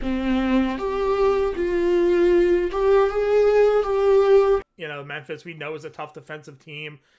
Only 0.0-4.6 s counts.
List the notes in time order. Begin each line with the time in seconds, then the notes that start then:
0.02 C4
0.77 G4
1.55 F4
2.71 G4
3.09 G#4
3.83 G4